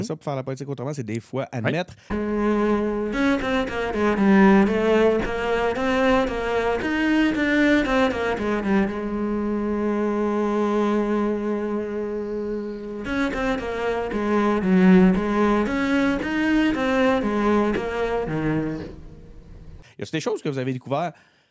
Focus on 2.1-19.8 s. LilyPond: \new Staff \with { instrumentName = "cello" } { \time 4/4 \tempo 4 = 115 gis2 cis'8 c'8 ais8 gis8 | g4 a4 ais4 c'4 | ais4 dis'4 d'4 c'8 ais8 | gis8 g8 gis2.~ |
gis1~ | gis4 cis'8 c'8 ais4 gis4 | fis4 gis4 cis'4 dis'4 | c'4 gis4 ais4 dis4 | }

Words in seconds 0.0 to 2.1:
ça pour faire la politique autrement, c'est des fois admettre.